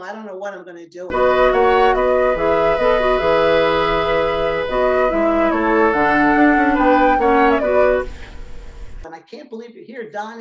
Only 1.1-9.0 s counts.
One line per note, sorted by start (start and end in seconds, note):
1.10 1.52 B3
1.10 2.35 F#4
1.10 1.52 B4
1.10 1.53 D#5
1.52 1.94 A#3
1.52 1.95 C#5
1.52 1.94 F#5
1.94 2.35 B3
1.94 5.52 B4
1.94 2.36 D#5
2.35 2.77 E3
2.35 2.77 G#4
2.35 2.78 E5
2.77 3.19 B3
2.77 3.00 A4
2.77 3.17 D#5
3.00 3.19 F#4
3.17 4.67 E3
3.17 4.66 G#4
3.17 4.64 E5
4.68 5.10 B3
4.68 5.09 F#4
4.68 5.10 D#5
5.09 5.51 G#3
5.09 5.93 E4
5.09 5.50 E5
5.50 5.93 A3
5.50 6.74 A4
5.50 5.92 C#5
5.92 6.35 D3
5.92 7.20 D4
5.92 6.76 F#5
6.35 6.56 D4
6.56 6.77 C#4
6.74 7.18 B3
6.74 7.16 B4
6.74 7.19 G5
7.18 7.60 A#3
7.18 7.62 C#4
7.18 7.62 C#5
7.18 7.50 F#5
7.50 7.59 E5
7.59 8.02 B3
7.59 8.04 F#4
7.59 8.04 B4
7.59 8.01 D5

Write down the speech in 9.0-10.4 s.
And I can't believe you're here, Don.